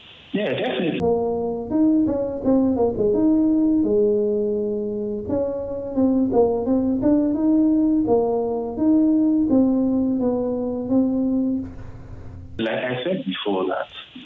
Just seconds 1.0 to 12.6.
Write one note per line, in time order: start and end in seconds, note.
1.00 1.70 A#3
1.70 2.05 D#4
2.06 2.41 C#4
2.44 2.76 C4
2.76 2.93 A#3
2.97 3.13 G#3
3.13 3.83 D#4
3.83 5.24 G#3
5.28 5.94 C#4
5.94 6.30 C4
6.32 6.65 A#3
6.65 7.01 C4
7.02 7.34 D4
7.34 8.04 D#4
8.07 8.76 A#3
8.76 9.47 D#4
9.49 10.20 C4
10.20 10.89 B3
10.89 11.59 C4